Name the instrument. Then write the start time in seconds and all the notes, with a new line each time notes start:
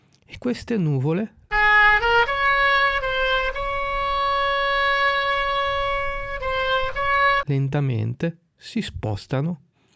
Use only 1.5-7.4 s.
oboe
1.51 G#4
2.00 A#4
2.26 C#5
3.01 C5
3.54 C#5
6.40 C5
6.95 C#5